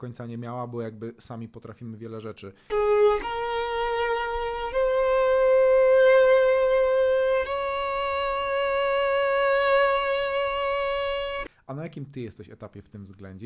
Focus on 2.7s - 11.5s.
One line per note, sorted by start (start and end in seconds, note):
2.70 3.20 G#4
3.22 4.72 A#4
4.72 7.45 C5
7.45 11.45 C#5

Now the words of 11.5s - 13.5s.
A na jakim ty jesteś etapie w tym względzie?